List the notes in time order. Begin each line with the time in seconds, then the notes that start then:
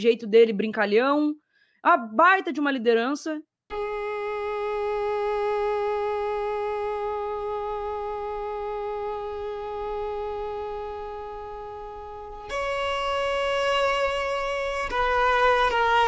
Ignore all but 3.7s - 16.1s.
3.70 G#4
12.49 C#5
14.90 B4
15.70 A#4